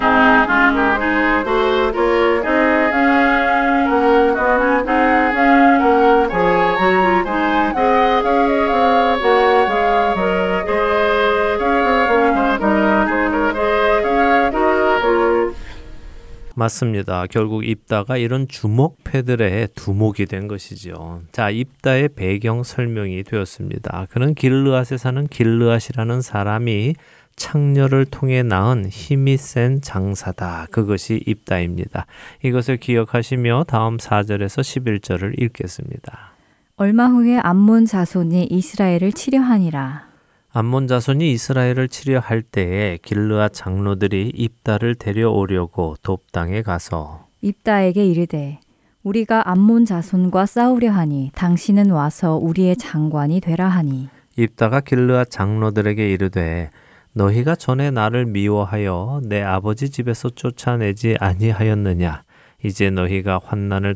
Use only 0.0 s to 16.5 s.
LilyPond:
<<
  \new Staff \with { instrumentName = "flute" } { \time 4/4 \tempo 4 = 124 gis'4. ais'8 c''2 | cis''4 dis''4 f''2 | fis''4 dis''8 gis''8 fis''4 f''4 | fis''4 gis''4 ais''4 gis''4 |
fis''4 f''8 dis''8 f''4 fis''4 | f''4 dis''2. | f''2 dis''4 c''8 cis''8 | dis''4 f''4 dis''4 cis''4 | }
  \new Staff \with { instrumentName = "oboe" } { \time 4/4 dis'4 f'8 g'8 gis'4 c''4 | ais'4 gis'2. | ais'4 fis'4 gis'2 | ais'4 cis''2 c''4 |
dis''4 cis''2.~ | cis''2 c''2 | cis''4. c''8 ais'4 gis'8 ais'8 | c''4 cis''4 ais'2 | }
  \new Staff \with { instrumentName = "clarinet" } { \time 4/4 c'4 cis'4 dis'4 fis'4 | f'4 dis'4 cis'2~ | cis'4 b8 cis'8 dis'4 cis'4~ | cis'4 gis'4 fis'8 f'8 dis'4 |
gis'2. fis'4 | gis'4 ais'4 gis'2~ | gis'4 cis'4 dis'2 | gis'2 fis'4 f'4 | }
  \new Staff \with { instrumentName = "bassoon" } { \time 4/4 gis,4 gis2 a4 | ais4 c'4 cis'2 | ais4 b4 c'4 cis'4 | ais4 f4 fis4 gis4 |
c'4 cis'4 c'4 ais4 | gis4 fis4 gis2 | cis'8 c'8 ais8 gis8 g4 gis4~ | gis4 cis'4 dis'4 ais4 | }
>>